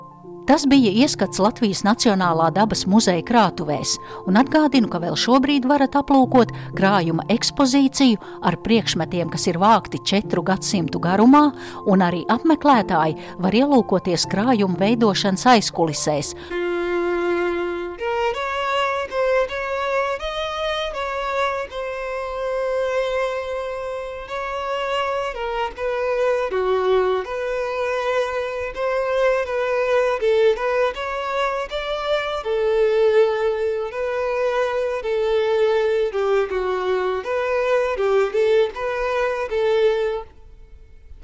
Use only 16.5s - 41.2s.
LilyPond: \new Staff \with { instrumentName = "violin" } { \time 4/4 \tempo 4 = 81 f'2 ais'8 cis''4 c''8 | cis''4 dis''4 cis''4 c''4~ | c''2~ c''8 cis''4. | ais'8 b'4 fis'4 b'4.~ |
b'8 c''4 b'4 a'8 b'8 cis''8~ | cis''8 d''4 a'2 b'8~ | b'4 a'4. g'8 fis'4 | b'4 g'8 a'8 b'4 a'4 | }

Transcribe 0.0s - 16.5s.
Tas bija ieskats Latvijas Nacionālā dabas muzeja krātuvēs, un atgādinu, ka vēl šobrīd varat aplūkot krājuma ekspozīciju ar priekšmetiem, kas ir vākti četru gadsimtu garumā, un arī apmeklētāji var ielūkoties krājuma veidošanas aizkulisēs,